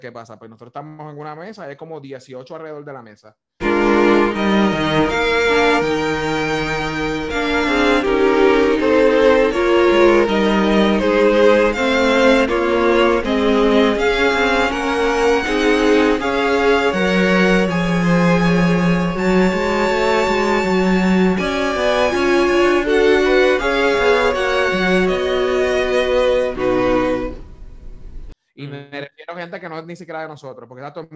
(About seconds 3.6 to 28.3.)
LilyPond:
<<
  \new Staff \with { instrumentName = "violin" } { \time 4/4 \tempo 4 = 81 ais'4 dis''4 f''4 g''4~ | g''4 f''4 ais'4 c''4 | cis''4 dis''4 c''4 f''4 | cis''4 dis''4 f''4 fis''4~ |
fis''4 f''4 fis''4 gis''4~ | gis''4 a''2. | gis''2 fis''4 f''4 | fis''4 dis''2 b'4 | }
  \new Staff \with { instrumentName = "violin" } { \time 4/4 f'4 ais'2.~ | ais'4. gis'8 g'4 a'4 | ais'2 gis'4 c''4 | f'4 gis'2 ais'4 |
gis'4 cis''2~ cis''8 c''8 | cis''1 | d''4 cis''4 a'8 b'8 cis''4~ | cis''2 b'4 fis'4 | }
  \new Staff \with { instrumentName = "viola" } { \time 4/4 d'4 dis'4. d'8 dis'4~ | dis'4 d'4 dis'2 | f'4 dis'2 c'4 | ais4 c'4 cis'2 |
dis'4 gis'4 ais'4 gis'4~ | gis'4 fis'2.~ | fis'4 f'4 fis'4 gis'4 | fis'2. dis'4 | }
  \new Staff \with { instrumentName = "cello" } { \time 4/4 gis4 g8 dis8 ais4 dis4~ | dis4 ais8 c'8 cis'4 c'4 | ais8 gis8 g4 gis4 a4 | ais4 gis4 cis'8 c'8 ais4 |
c'4 cis'4 fis4 f4~ | f4 fis8 gis8 a8 gis8 fis4 | cis'8 b8 cis'8 d'4. cis'8 b8 | ais8 fis8 b2 b,4 | }
>>